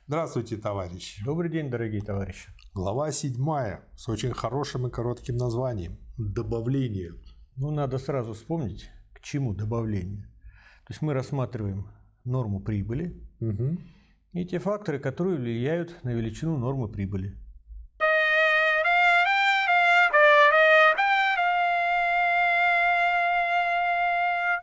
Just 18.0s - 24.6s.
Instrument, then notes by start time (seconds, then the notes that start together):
trumpet
18.00 D#5
18.84 F5
19.25 G5
19.67 F5
20.12 D5
20.51 D#5
20.97 G5
21.36 F5